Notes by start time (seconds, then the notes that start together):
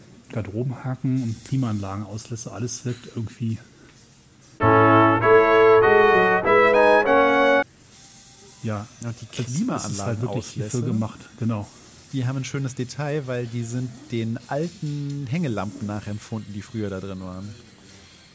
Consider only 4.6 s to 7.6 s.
4.60 A2 C#4 E4 A4
5.20 A3 E4 A4 C#5
5.81 G#3 F#4 D#5
6.13 F#3
6.43 G#3 E4 B4 E5
6.73 D#4 G#5
7.01 A#3 C#4 C#5 F#5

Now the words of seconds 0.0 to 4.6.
Garderobenhaken und Klimaanlagenauslässe. Alles wirkt irgendwie